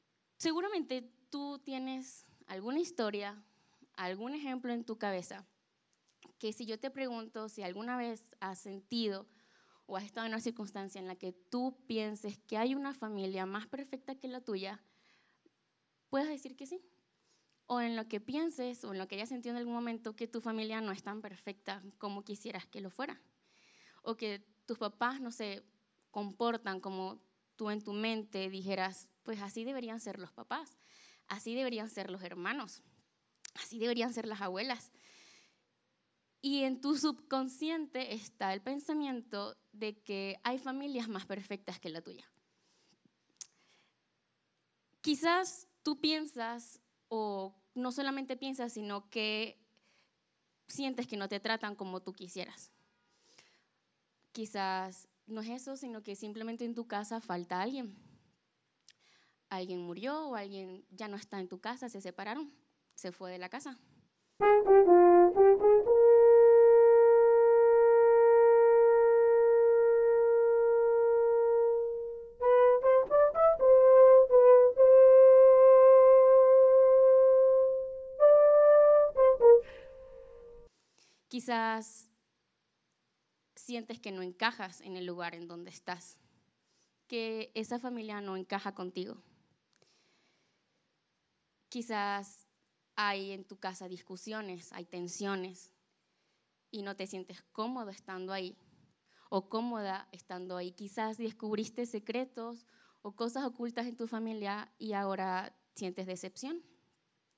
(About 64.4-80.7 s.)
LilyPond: \new Staff \with { instrumentName = "horn" } { \time 4/4 \tempo 4 = 126 gis'8 g'8 f'4 g'8 gis'8 ais'4~ | ais'1~ | ais'1~ | ais'1~ |
ais'8. b'4 c''8 d''8 e''8 c''8.~ | c''8. b'4 c''2~ c''16~ | c''1~ | c''4 d''2 c''8 ais'8 | }